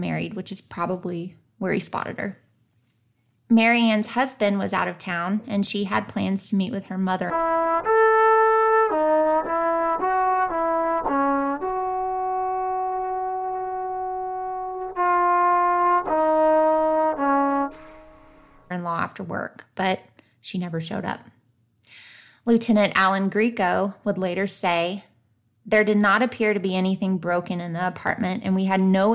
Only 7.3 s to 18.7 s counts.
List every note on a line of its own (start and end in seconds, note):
7.30 7.84 E4
7.84 8.90 A4
8.90 9.44 D#4
9.45 9.99 E4
10.00 10.49 F#4
10.49 11.03 E4
11.07 11.60 C#4
11.60 14.96 F#4
14.96 16.04 F4
16.08 17.16 D#4
17.16 17.70 C#4